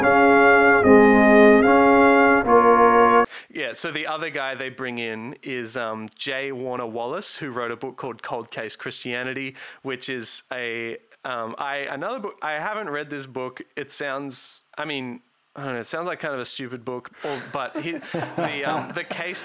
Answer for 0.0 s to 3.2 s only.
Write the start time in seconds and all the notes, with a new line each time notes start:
0.00 C#4 G#4 F5
0.83 G#3 C4 D#5
1.62 C#4 F5
2.44 A#3 F4 A#4 C#5